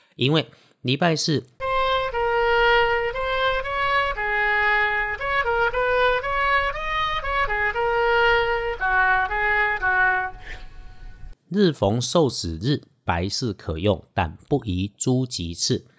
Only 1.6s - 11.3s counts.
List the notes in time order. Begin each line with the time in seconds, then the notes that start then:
1.60 C5
2.12 A#4
3.13 C5
3.63 C#5
4.15 G#4
5.19 C#5
5.44 A#4
5.72 B4
6.22 C#5
6.73 D#5
7.22 C#5
7.47 G#4
7.74 A#4
8.80 F#4
9.29 G#4
9.80 F#4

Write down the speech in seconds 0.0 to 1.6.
因为。礼拜四